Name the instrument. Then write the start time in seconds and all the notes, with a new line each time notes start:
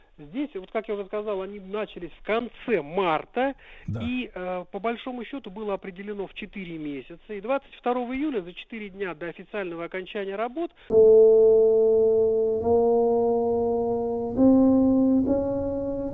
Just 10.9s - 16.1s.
tuba
10.90 A3
12.61 A#3
14.37 C4
15.26 C#4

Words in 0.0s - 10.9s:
Здесь, вот как я уже сказал, они начались в конце марта, да. и э, по большому счету было определено в 4 месяца. И 22 июля, за 4 дня до официального окончания работ,